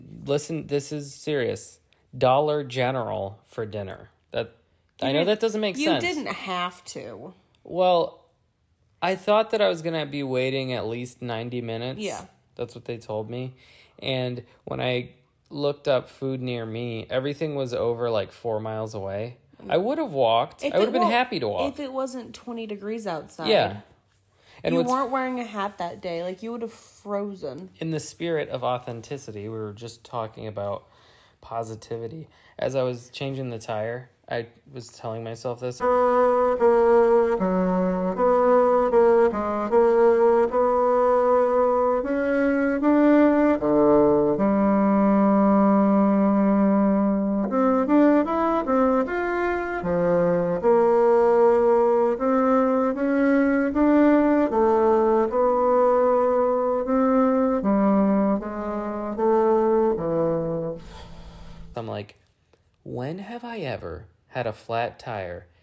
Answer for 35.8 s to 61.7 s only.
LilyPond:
\new Staff \with { instrumentName = "bassoon" } { \time 4/4 \tempo 4 = 77 b4 ais4 fis4 b4 | ais8 gis8 ais4 b2 | cis'4 d'4 d4 g4~ | g2. c'8 d'8 |
e'8 c'8 f'4 f4 ais4~ | ais4 c'4 cis'4 d'4 | a4 b2 c'4 | g4 gis4 a4 e4 | }